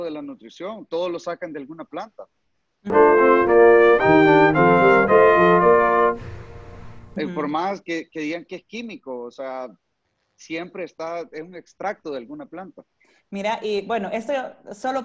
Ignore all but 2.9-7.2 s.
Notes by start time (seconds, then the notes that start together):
2.90 A3 D4 F4 C5
3.18 C4
3.45 A#3 D5
3.99 D#3 D#4 G4 G5
4.25 D4
4.53 F3 C4 A4 F5
4.80 G3 A#4
5.06 A3 F4 C5 D#5
5.36 F3 A4
5.60 A#3 A#4 D5